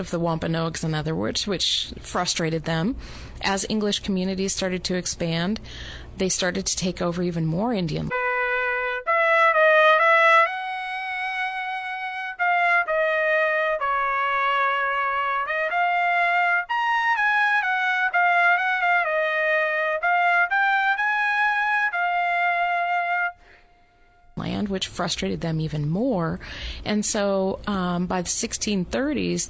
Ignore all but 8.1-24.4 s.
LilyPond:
\new Staff \with { instrumentName = "trumpet" } { \time 4/4 \tempo 4 = 126 b'2 e''4 dis''4 | e''4 fis''2.~ | fis''4 f''4 dis''2 | cis''2.~ cis''8 dis''8 |
f''2 ais''4 gis''4 | fis''4 f''4 fis''8 f''8 dis''4~ | dis''4 f''4 g''4 gis''4~ | gis''4 f''2. | }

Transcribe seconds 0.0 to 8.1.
of the Wampanoags, in other words, which frustrated them. As English communities started to expand, they started to take over even more Indian